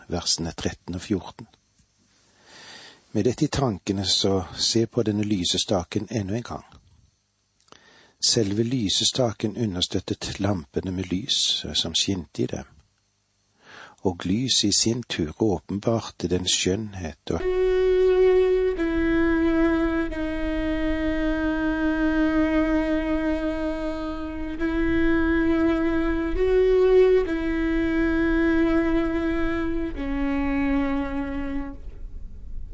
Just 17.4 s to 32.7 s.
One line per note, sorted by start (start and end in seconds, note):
17.40 18.74 F#4
18.77 20.09 E4
20.09 24.57 D#4
24.58 26.35 E4
26.35 27.25 F#4
27.25 29.94 E4
29.95 31.74 C#4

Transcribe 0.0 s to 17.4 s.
versene 13 og 14. Med dette i tankene så se på denne lysestaken ennå en gang. Selve lysestaken understøttet lampene med lys som skinte i dem, og lys i sin tur åpenbarte den skjønnhet og